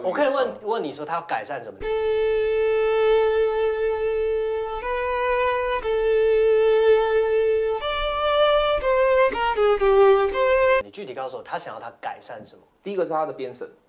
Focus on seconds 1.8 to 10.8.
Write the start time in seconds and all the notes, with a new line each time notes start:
1.82 A4
4.82 B4
5.82 A4
7.80 D5
8.81 C5
9.33 A#4
9.55 G#4
9.80 G4
10.33 C5